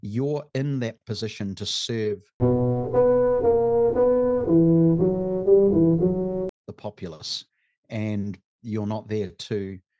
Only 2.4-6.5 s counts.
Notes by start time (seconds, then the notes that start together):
2.40 B2
2.93 B3
3.43 A#3
3.94 B3
4.46 E3
4.99 F#3
5.45 G3
5.72 E3
6.00 F#3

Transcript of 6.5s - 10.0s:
the populace and you're not there to